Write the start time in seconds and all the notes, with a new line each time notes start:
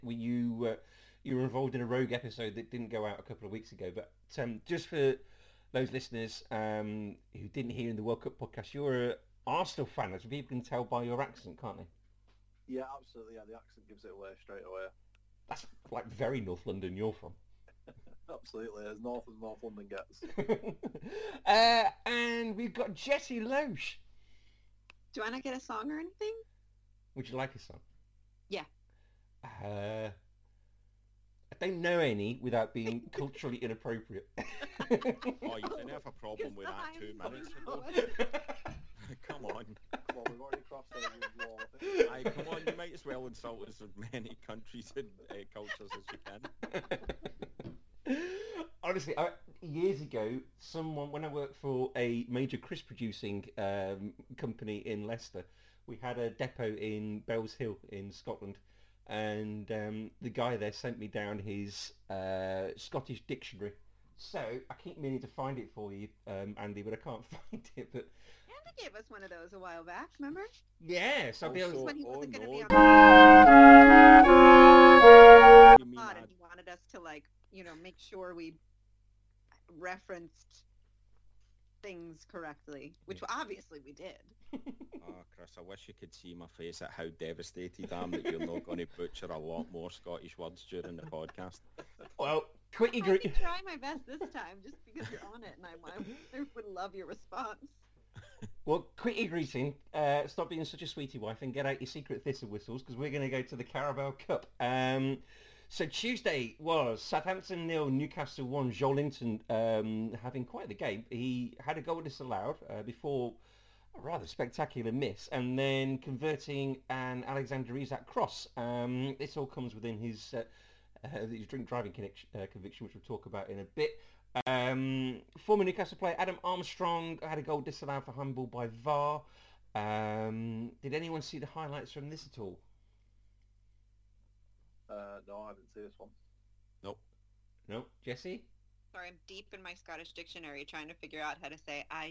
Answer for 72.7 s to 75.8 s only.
72.70 G#3 D#4 C5 G#5
73.08 F#5
73.45 C#4 G#4 F5
73.85 D#4 F#5
74.23 C4 F4 C#5 G#5
75.00 A#3 A#4 F5
75.40 G5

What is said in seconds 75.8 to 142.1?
you the mean pod that- and he wanted us to, like, you know, make sure we referenced things correctly, which obviously we did. Oh, Chris, I wish you could see my face at how devastated I am that you're not going to butcher a lot more Scottish words during the podcast. Well, quick I agree. can try my best this time just because you're on it and I, I would love your response. Well, quit your greeting, uh, stop being such a sweetie wife, and get out your secret thistle whistles because we're going to go to the Carabao Cup. Um, so Tuesday was Southampton nil, Newcastle one. Joelinton um, having quite the game. He had a goal disallowed uh, before a rather spectacular miss, and then converting an Alexander Isak cross. Um, this all comes within his uh, uh, his drink driving uh, conviction, which we'll talk about in a bit. Um, former Newcastle player Adam Armstrong had a goal disallowed for handball by VAR. Um, did anyone see the highlights from this at all? Uh, no, I haven't seen this one. Nope. No, Jesse. Sorry, I'm deep in my Scottish dictionary trying to figure out how to say I